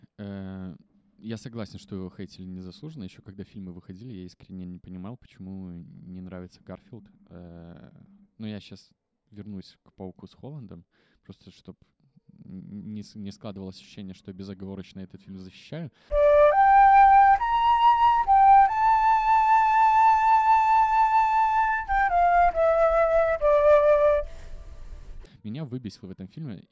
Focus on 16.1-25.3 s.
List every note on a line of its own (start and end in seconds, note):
16.10 16.51 D5
16.51 17.37 G5
17.39 18.24 A#5
18.26 18.67 G5
18.67 21.87 A5
21.87 22.09 G5
22.09 22.52 F5
22.53 23.39 E5
23.40 24.25 D5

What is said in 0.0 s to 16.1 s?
Я согласен, что его хейтили незаслуженно. Еще когда фильмы выходили, я искренне не понимал, почему не нравится Гарфилд. Э, но я сейчас вернусь к «Пауку с Холландом», просто чтобы не, не складывалось ощущение, что я безоговорочно этот фильм защищаю.